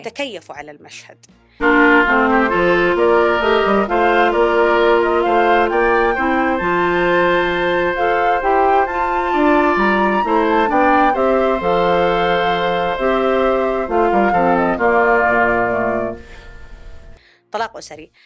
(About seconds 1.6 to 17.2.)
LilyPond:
<<
  \new Staff \with { instrumentName = "flute" } { \time 4/4 \tempo 4 = 132 ais'4 c''2 d''4 | dis''4 f''4 d''4. dis''8 | f''4 g''2 a''4~ | a''2 f''4 g''4 |
a''2 ais''4. a''8 | g''4 e''4 f''2~ | f''4 e''2 f''4~ | f''8 dis''8 d''2. | }
  \new Staff \with { instrumentName = "oboe" } { \time 4/4 f'4. g'8 a'4 ais'4~ | ais'4 c''4 ais'2 | c''4 d''4 c''2~ | c''1~ |
c''4 d''2 c''4 | d''4 c''2.~ | c''2.~ c''8 ais'8 | a'4 f'2. | }
  \new Staff \with { instrumentName = "clarinet" } { \time 4/4 d'4 c'4 f'2 | g'4 f'2.~ | f'2 e'4 f'4~ | f'2 a'4 g'4 |
f'2. e'4 | d'4 g'4 a'2~ | a'4 g'2 f'4 | c'4 ais2 a4 | }
  \new Staff \with { instrumentName = "bassoon" } { \time 4/4 ais4 a4 f4 ais4 | a8 g8 a4 ais2 | a4 ais4 c'4 f4~ | f2 f'4 e'4 |
f'4 d'4 g4 a4 | b4 c'4 f2~ | f4 c'2 a8 g8 | f4 ais4 ais,2 | }
>>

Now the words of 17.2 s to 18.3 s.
طلاق أسري.